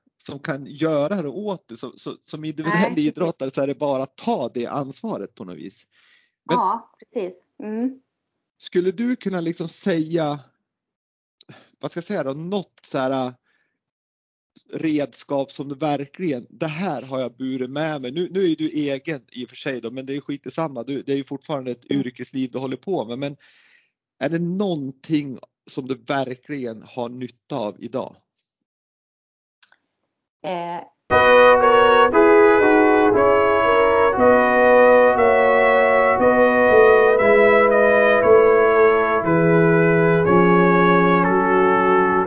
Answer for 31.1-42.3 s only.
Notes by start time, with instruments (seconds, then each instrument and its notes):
31.10 tuba B3, trombone F#4, horn B4, trumpet D#5
31.60 horn A#4, trumpet C#5
32.11 tuba E4, horn G#4, trombone G#4, trumpet B4
32.60 tuba D#4, trombone F#4
33.12 tuba C#4, trombone E4, trumpet C#5
33.64 horn A#4
34.11 tuba B3, trombone F#4, horn B4
34.19 trumpet D#5
35.15 tuba A#3, horn C#5, trumpet E5
36.18 tuba B3, horn B4, trumpet D#5
36.70 tuba A3
37.18 tuba G#3, trombone E4, trumpet E5
37.70 trumpet D#5
38.21 tuba A3, trumpet C#5
38.72 horn A4
39.23 tuba E3, horn G#4, trumpet B4
40.25 tuba F3, trombone C#4, trumpet C#5
41.24 tuba F#3, horn F#4, trumpet A4